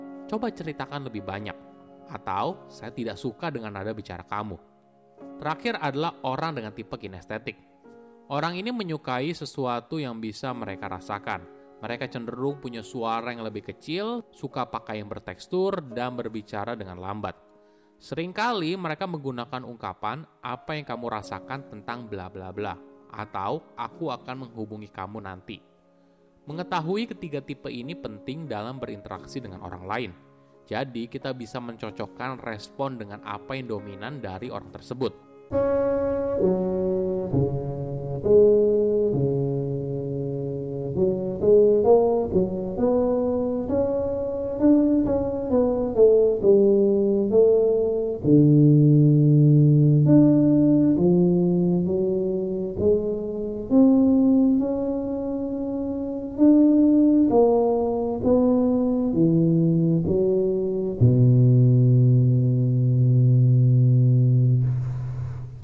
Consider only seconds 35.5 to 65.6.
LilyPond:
\new Staff \with { instrumentName = "tuba" } { \time 4/4 \tempo 4 = 66 cis'4 fis4 cis4 gis4 | cis2 fis8 gis8 ais8 fis8 | b4 cis'4 d'8 cis'8 b8 a8 | g4 a4 d2 |
d'4 f4 fis4 gis4 | c'4 cis'2 d'4 | ais4 b4 e4 fis4 | b,1 | }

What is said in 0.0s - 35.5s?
Coba ceritakan lebih banyak. Atau, saya tidak suka dengan nada bicara kamu. Terakhir adalah orang dengan tipe kinestetik. Orang ini menyukai sesuatu yang bisa mereka rasakan. Mereka cenderung punya suara yang lebih kecil, suka pakai yang bertekstur, dan berbicara dengan lambat. Seringkali mereka menggunakan ungkapan apa yang kamu rasakan tentang bla bla bla atau aku akan menghubungi kamu nanti. Mengetahui ketiga tipe ini penting dalam berinteraksi dengan orang lain. Jadi kita bisa mencocokkan respon dengan apa yang dominan dari orang tersebut.